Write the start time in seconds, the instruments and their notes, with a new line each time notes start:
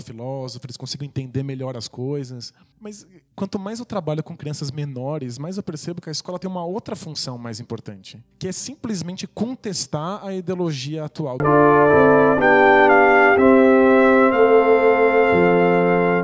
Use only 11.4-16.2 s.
11.40 tuba D4, trombone F4, horn A4, trumpet D5
11.89 tuba C4, trombone E4
12.38 tuba B3, trombone D4, horn G4, trumpet G5
12.89 trumpet F5
13.36 tuba C4, trombone C4, trumpet E5
14.31 tuba A3, horn A4, trumpet F5
15.32 tuba F3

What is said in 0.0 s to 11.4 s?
filósofo, eles consigam entender melhor as coisas. Mas quanto mais eu trabalho com crianças menores, mais eu percebo que a escola tem uma outra função mais importante, que é simplesmente contestar a ideologia atual